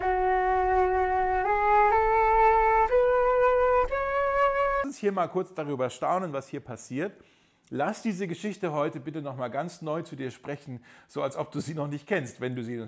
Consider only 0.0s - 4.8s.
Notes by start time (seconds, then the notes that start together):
0.00 F#4
1.44 G#4
1.91 A4
2.89 B4
3.89 C#5